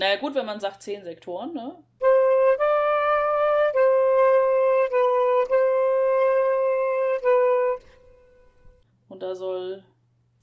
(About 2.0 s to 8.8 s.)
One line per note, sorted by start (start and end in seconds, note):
2.00 2.57 C5
2.57 3.73 D5
3.73 4.89 C5
4.89 5.48 B4
5.48 7.21 C5
7.21 7.79 B4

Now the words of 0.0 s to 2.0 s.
Naja, gut, wenn man sagt zehn Sektoren, ne?